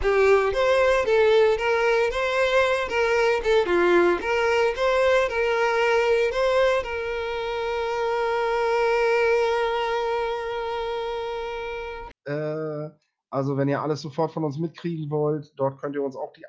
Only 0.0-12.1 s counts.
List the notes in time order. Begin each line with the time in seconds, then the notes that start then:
0.01 G4
0.53 C5
1.05 A4
1.57 A#4
2.10 C5
2.88 A#4
3.43 A4
3.66 F4
4.21 A#4
4.76 C5
5.28 A#4
6.31 C5
6.83 A#4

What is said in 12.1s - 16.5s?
Äh, also wenn ihr alles sofort von uns mitkriegen wollt, dort könnt ihr uns auch die